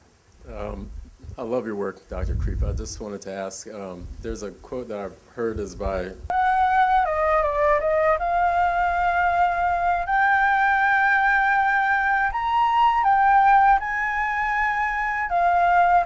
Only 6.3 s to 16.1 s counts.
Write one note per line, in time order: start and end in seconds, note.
6.30 7.05 F#5
7.05 7.42 D#5
7.42 7.80 D5
7.80 8.18 D#5
8.19 10.06 F5
10.06 12.31 G5
12.31 13.03 A#5
13.03 13.78 G5
13.79 15.29 G#5
15.29 16.04 F5